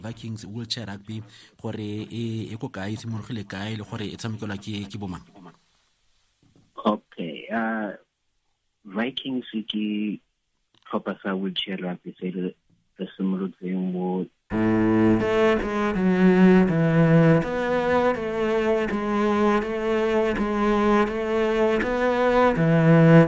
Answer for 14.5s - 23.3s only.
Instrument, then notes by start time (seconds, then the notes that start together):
cello
14.51 A2
15.20 A3
15.62 G#3
15.95 F#3
16.68 E3
17.43 B3
18.15 A3
18.90 G#3
19.62 A3
20.37 G#3
21.07 A3
21.82 B3
22.56 E3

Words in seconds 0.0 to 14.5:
vikings wheelchair rugby gore e e ko kae simologile kae le gore e tshamekelwa ke ke bomang okay uh vikings ke tlhopha sa wheelchair rugby se re simolotseng mo